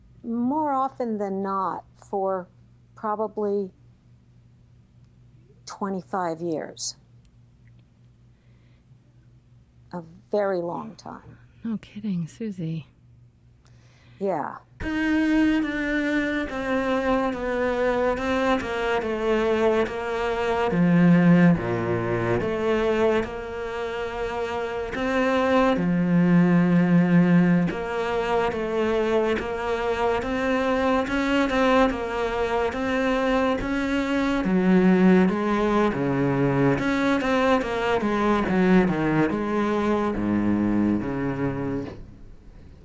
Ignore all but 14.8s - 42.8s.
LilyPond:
\new Staff \with { instrumentName = "cello" } { \time 4/4 \tempo 4 = 71 dis'4 d'4 c'4 b4 | c'8 ais8 a4 ais4 f4 | ais,4 a4 ais2 | c'4 f2~ f16 ais8.~ |
ais16 a4 ais4 c'4 cis'8 c'16~ | c'16 ais4 c'4 cis'4 fis8.~ | fis16 gis8. cis4 cis'8 c'8 ais8 gis8 | fis8 dis8 gis4 gis,4 cis4 | }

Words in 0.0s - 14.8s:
more often than not for probably 25 years. A very long time. No kidding, Susie. Yeah.